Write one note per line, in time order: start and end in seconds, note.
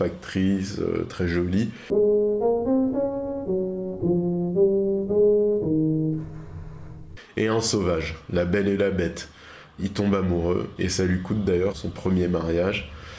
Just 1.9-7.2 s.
1.90 2.40 G#3
2.40 2.65 A#3
2.65 2.92 C4
2.93 3.46 C#4
3.46 3.99 F#3
4.02 4.54 F3
4.54 5.07 G3
5.08 5.61 G#3
5.62 6.15 D#3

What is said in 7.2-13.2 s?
et un sauvage, la belle et la bête. Il tombe amoureux, et ça lui coûte d'ailleurs son premier mariage.